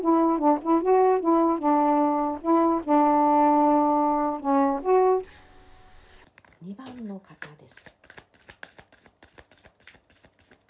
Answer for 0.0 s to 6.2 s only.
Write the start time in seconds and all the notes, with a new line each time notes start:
0.00 E4
0.38 D4
0.61 E4
0.81 F#4
1.20 E4
1.58 D4
2.41 E4
2.83 D4
4.40 C#4
4.82 F#4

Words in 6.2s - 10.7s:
2番の方です。